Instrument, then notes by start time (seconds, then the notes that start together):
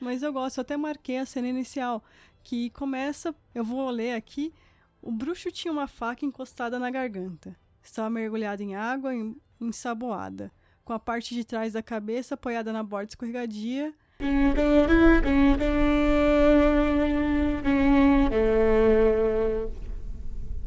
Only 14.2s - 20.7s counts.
viola
14.20 C#4
14.56 D4
14.88 E4
15.24 C#4
15.58 D4
17.63 C#4
18.31 A3